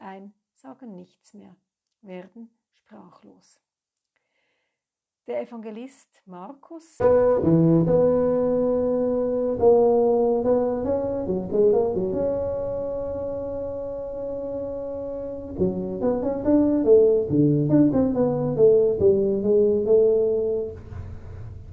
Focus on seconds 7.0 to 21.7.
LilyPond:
\new Staff \with { instrumentName = "tuba" } { \time 4/4 \tempo 4 = 140 b4 e4 b2~ | b2 ais2 | b4 cis'4 fis8 gis8 ais8 fis8 | cis'1~ |
cis'1 | fis4 b8 cis'8 d'4 a4 | d4 d'8 c'8 b4 a4 | g4 gis4 a2 | }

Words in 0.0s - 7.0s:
ein, sagen nichts mehr, werden sprachlos. Der Evangelist Markus